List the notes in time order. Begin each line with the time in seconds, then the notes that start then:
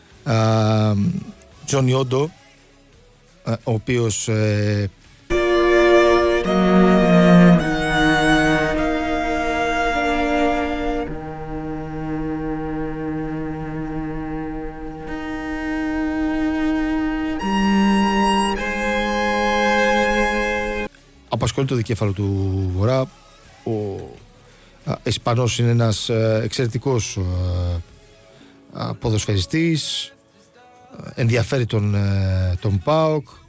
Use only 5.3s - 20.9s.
5.30 A#3 F4 A#4 D5
6.44 F#3 A#3 D#5
7.01 F3
7.59 D#3 D#4 F#5
8.75 A#3 F5
9.92 D4
11.07 D#3 D#4 G5
15.07 D#4
17.39 G3 A#5
18.55 G#3 C5 G#5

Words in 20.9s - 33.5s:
απασχολεί το δικέφαλο του Βορρά. Ο ε, Ισπανός είναι ένας ε, εξαιρετικός ε, ε, ποδοσφαιριστής ε, ενδιαφέρει τον, ε, τον ΠΑΟΚ